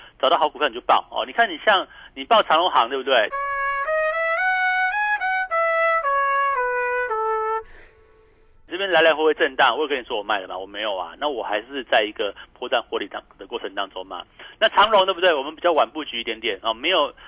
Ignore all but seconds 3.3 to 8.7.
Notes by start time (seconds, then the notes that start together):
3.30 C#5
3.85 D#5
4.12 E5
4.37 F#5
4.91 G#5
5.19 F#5
5.50 E5
6.02 C#5
6.55 B4
7.09 A4